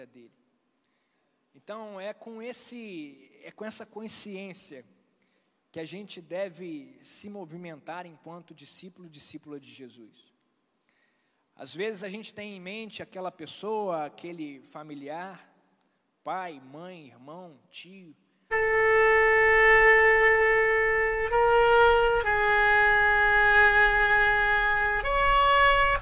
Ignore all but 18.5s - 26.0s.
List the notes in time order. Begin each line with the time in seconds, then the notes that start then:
18.51 A4
21.30 A#4
22.23 G#4
25.03 C#5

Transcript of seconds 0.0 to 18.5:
a dele. Então é com esse é com essa consciência que a gente deve se movimentar enquanto discípulo, discípula de Jesus. Às vezes a gente tem em mente aquela pessoa, aquele familiar, pai, mãe, irmão, tio,